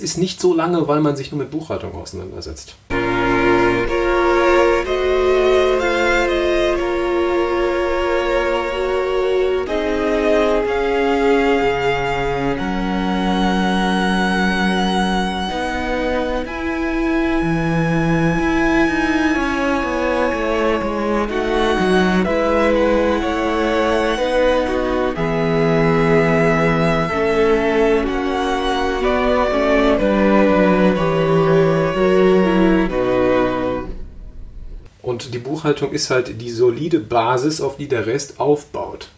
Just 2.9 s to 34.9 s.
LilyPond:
<<
  \new Staff \with { instrumentName = "violin" } { \time 4/4 \tempo 4 = 62 ais'4 cis''4 dis''4 f''8 dis''8 | cis''2. dis''4 | f''2 fis''2~ | fis''2 gis''2~ |
gis''2. fis''4 | e''8 fis''2~ fis''8 e''4~ | e''2 fis''4 d''4 | b'4 cis''2 b'4 | }
  \new Staff \with { instrumentName = "violin" } { \time 4/4 f'4 ais'4 c''2 | ais'2. gis'4~ | gis'2 ais'2~ | ais'4 b'2.~ |
b'4 cis''2 fis'4 | b'4 cis''4 b'8 fis'8 gis'4~ | gis'4 a'4 fis'2 | b'2 ais'4 fis'4 | }
  \new Staff \with { instrumentName = "viola" } { \time 4/4 cis'4 f'4 fis'4 f'4~ | f'2 fis'4 dis'4 | cis'1~ | cis'4 dis'4 e'2~ |
e'2. dis'4 | e'2 dis'4 b4~ | b4 cis'2 b8 cis'8 | d'4 g'4 fis'8 e'8 dis'4 | }
  \new Staff \with { instrumentName = "cello" } { \time 4/4 ais,4 ais4 a2 | ais2. c'4 | cis'4 cis4 fis2~ | fis4 b4 e'4 e4 |
e'8 dis'8 cis'8 b8 a8 gis8 a8 fis8 | gis4 a4 b4 e4~ | e4 a4 ais4 b8 a8 | g8 fis8 e4 fis4 b,4 | }
>>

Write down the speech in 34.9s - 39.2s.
Und die Buchhaltung ist halt die solide Basis, auf die der Rest aufbaut.